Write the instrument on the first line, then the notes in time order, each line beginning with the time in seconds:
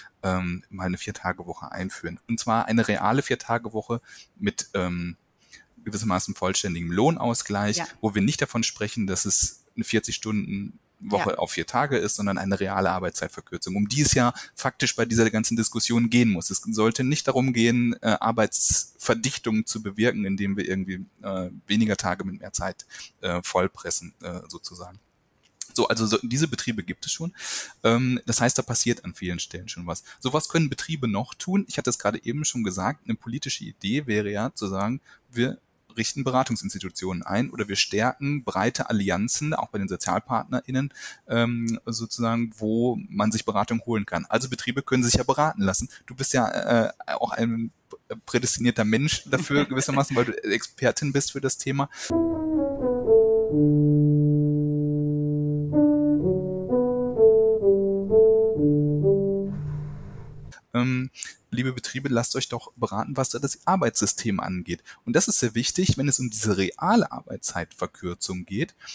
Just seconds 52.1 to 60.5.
tuba
52.10 E4
52.33 D#4
52.56 C#4
52.80 B3
53.05 A3
53.50 D3
55.72 D4
56.22 F#3
56.69 B3
57.16 A3
57.61 G3
58.09 A3
58.55 D3
59.01 G3